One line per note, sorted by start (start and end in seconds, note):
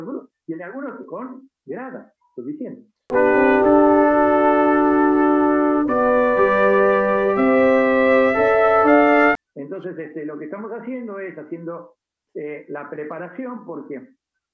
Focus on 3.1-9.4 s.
3.10 3.34 B3
3.10 5.87 D4
3.10 4.10 G4
3.10 3.63 B4
3.34 3.59 C4
3.62 5.87 D4
3.62 5.87 A4
4.11 5.85 F#4
5.85 6.37 B3
5.85 6.36 F#4
5.85 7.35 B4
5.85 7.36 D5
6.36 7.36 G3
6.36 8.34 G4
7.36 8.36 C4
7.36 8.36 C5
7.36 8.86 E5
8.34 8.82 C#4
8.34 9.34 A4
8.34 8.83 E5
8.82 9.32 D4
8.82 9.33 D5
8.82 9.35 F5